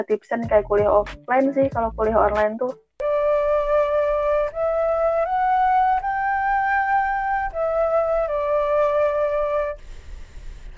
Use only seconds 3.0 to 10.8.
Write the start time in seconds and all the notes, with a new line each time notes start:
3.00 D5
4.52 E5
5.25 F#5
6.01 G5
7.52 E5
8.27 D5